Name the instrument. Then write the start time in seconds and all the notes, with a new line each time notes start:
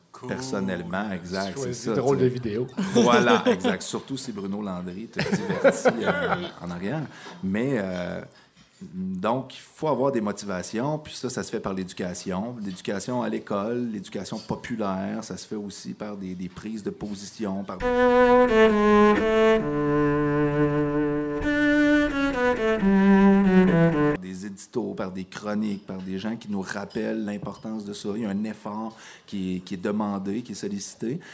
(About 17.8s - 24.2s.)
cello
17.81 B3
18.49 A3
18.69 G#3
19.19 A3
19.60 D3
21.42 D4
22.11 C#4
22.34 B3
22.57 A3
22.81 G3
23.45 F#3
23.70 E3
23.92 D3